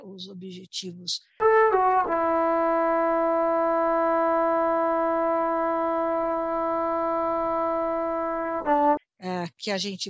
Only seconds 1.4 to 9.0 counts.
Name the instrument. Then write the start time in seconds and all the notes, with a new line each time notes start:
trombone
1.40 A4
1.71 F#4
2.07 E4
8.65 D4